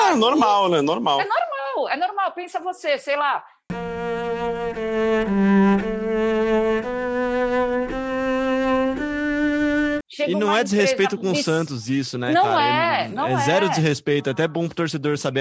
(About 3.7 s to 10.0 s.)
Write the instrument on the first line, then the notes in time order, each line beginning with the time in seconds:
cello
3.70 A#3
4.75 A3
5.26 G3
5.81 A3
6.82 B3
7.91 C4
8.97 D4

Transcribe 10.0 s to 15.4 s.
e não é desrespeito com o Santos isso, né, não cara? É, não é, é zero desrespeito. Até bom pro torcedor saber.